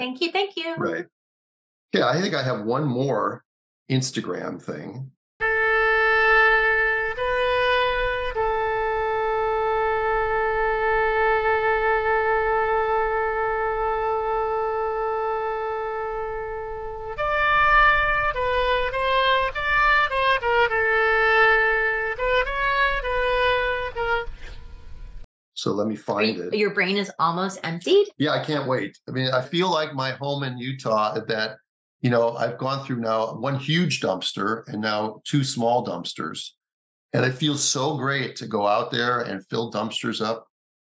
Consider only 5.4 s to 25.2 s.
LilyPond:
\new Staff \with { instrumentName = "oboe" } { \time 4/4 \tempo 4 = 102 a'2. b'4~ | b'4 a'2.~ | a'1~ | a'1~ |
a'1 | d''2 b'4 c''4 | d''4 c''8 ais'8 a'2~ | a'8 b'8 cis''4 b'4. ais'8 | }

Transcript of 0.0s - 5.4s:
Thank you. Thank you. Right. Yeah, I think I have one more Instagram thing.